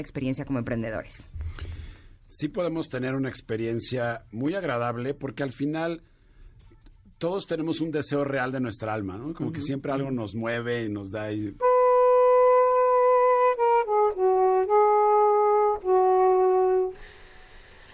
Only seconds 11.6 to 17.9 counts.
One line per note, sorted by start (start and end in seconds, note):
11.60 13.56 B4
13.56 13.84 A#4
13.84 14.12 G#4
14.13 14.65 F#4
14.65 15.78 G#4
15.82 16.94 F#4